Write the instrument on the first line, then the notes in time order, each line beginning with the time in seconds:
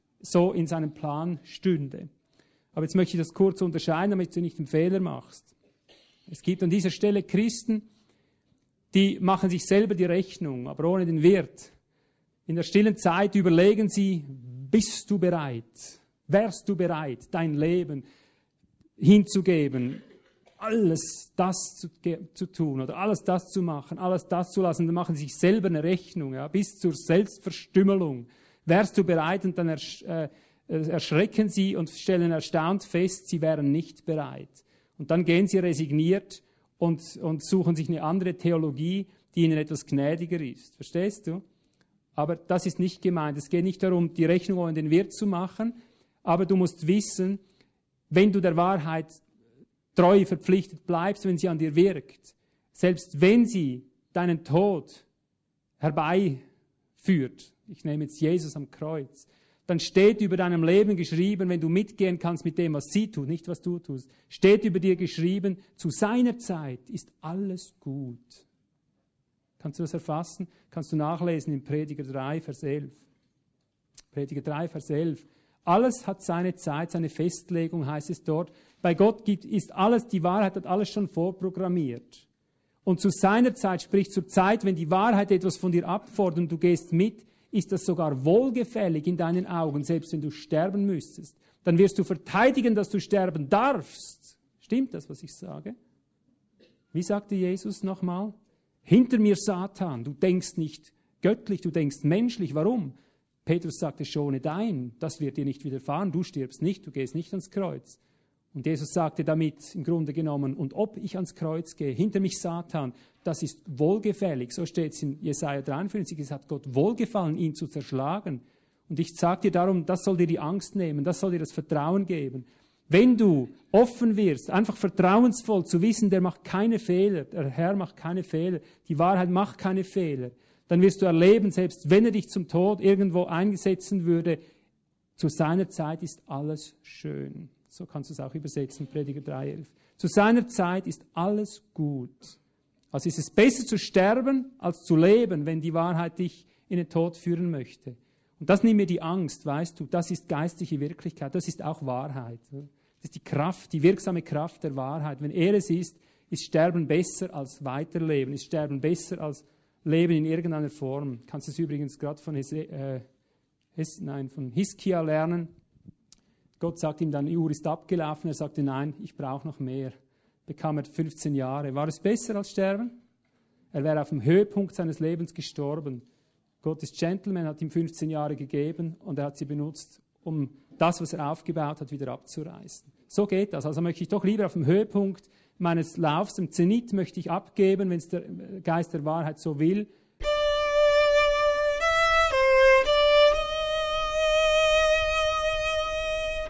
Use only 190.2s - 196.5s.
violin
190.23 D5
191.80 E5
192.31 C5
192.85 D5
193.33 D#5